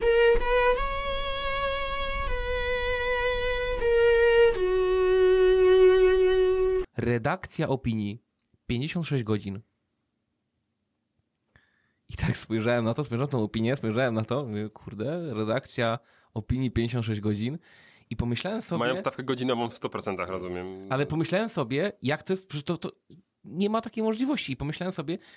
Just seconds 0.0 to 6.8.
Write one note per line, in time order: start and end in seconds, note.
0.01 0.39 A#4
0.40 0.77 B4
0.77 2.28 C#5
2.28 3.79 B4
3.80 4.54 A#4
4.54 6.82 F#4